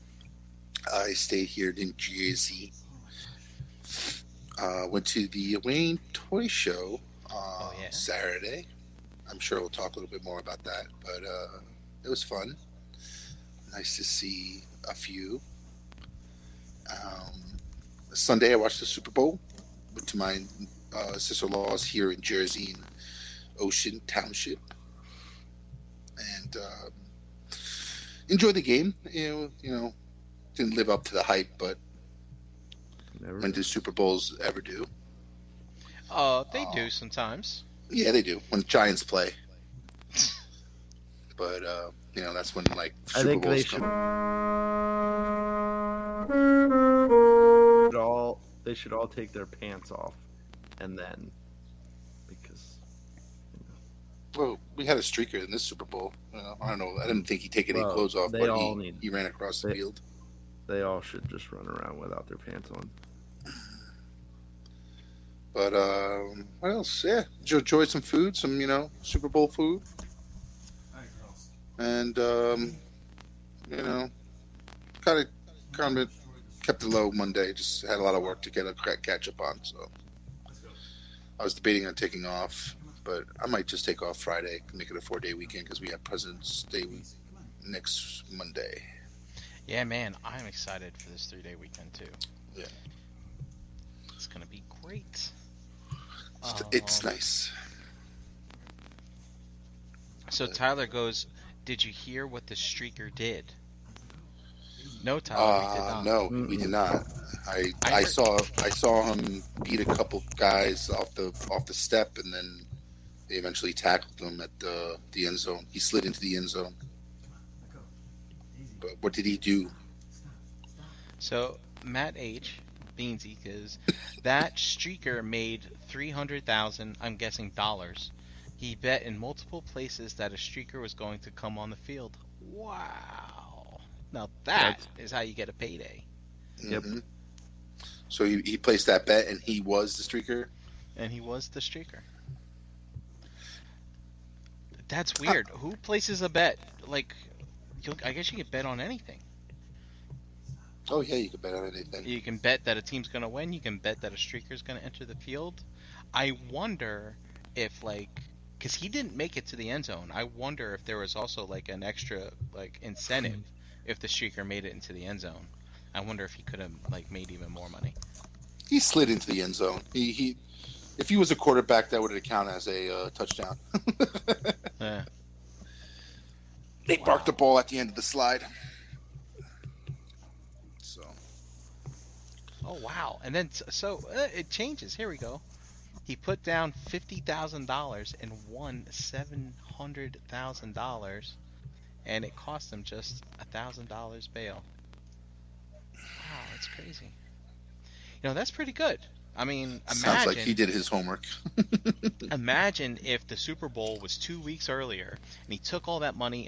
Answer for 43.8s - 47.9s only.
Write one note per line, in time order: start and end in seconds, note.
43.80 46.27 G#3
46.27 46.68 C#4
46.68 47.08 C4
47.08 47.90 A#3